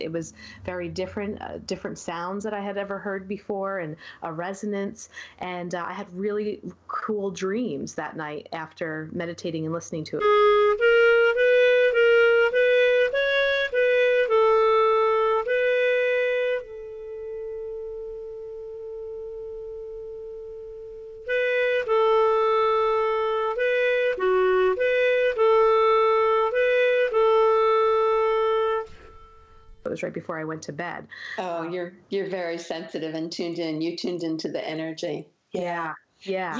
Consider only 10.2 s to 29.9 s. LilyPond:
\new Staff \with { instrumentName = "clarinet" } { \time 4/4 \tempo 4 = 103 gis'4 ais'4 b'4 ais'4 | b'4 cis''4 b'4 a'4~ | a'4 b'2 a'4~ | a'1~ |
a'2. b'4 | a'2. b'4 | fis'4 b'4 a'2 | b'4 a'2. | }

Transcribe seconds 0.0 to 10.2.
It was very different, uh, different sounds that I had ever heard before, and a resonance. And uh, I had really cool dreams that night after meditating and listening to it.